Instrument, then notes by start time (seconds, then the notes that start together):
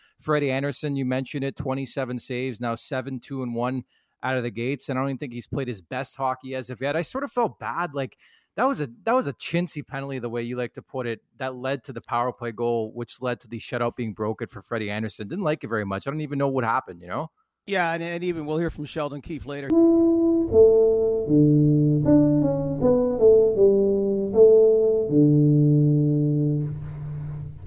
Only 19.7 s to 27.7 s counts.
tuba
19.70 E4
20.51 A3
21.26 D3
22.05 D4
22.41 C#4
22.81 B3
23.18 A3
23.55 G3
24.33 A3
25.08 D3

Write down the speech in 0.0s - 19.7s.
Freddie Andersen, you mentioned it, 27 saves now, seven two and one out of the gates, and I don't even think he's played his best hockey as of yet. I sort of felt bad, like that was a that was a chintzy penalty, the way you like to put it, that led to the power play goal, which led to the shutout being broken for Freddie Andersen. Didn't like it very much. I don't even know what happened, you know. Yeah, and, and even we'll hear from Sheldon Keefe later.